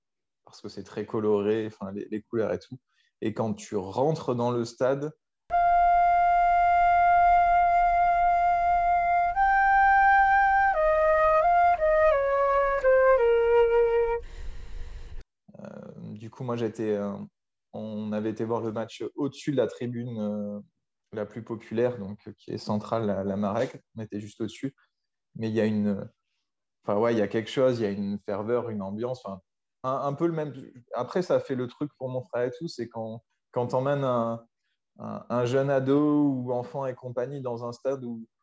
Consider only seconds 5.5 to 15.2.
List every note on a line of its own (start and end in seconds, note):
5.50 9.34 F5
9.34 10.74 G5
10.74 11.41 D#5
11.41 11.76 F5
11.78 12.11 D#5
12.11 12.81 C#5
12.83 13.17 C5
13.17 14.21 A#4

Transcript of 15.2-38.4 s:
euh, du coup, moi, j'étais. Euh, on avait été voir le match au-dessus de la tribune la plus populaire, donc qui est centrale, la, la Marek. On était juste au-dessus. Mais il y a une. Enfin, ouais, il y a quelque chose, il y a une ferveur, une ambiance. Enfin, un, un, peu le même. Après, ça fait le truc pour mon frère et tout, c'est quand quand emmènes un, un, jeune ado ou enfant et compagnie dans un stade où,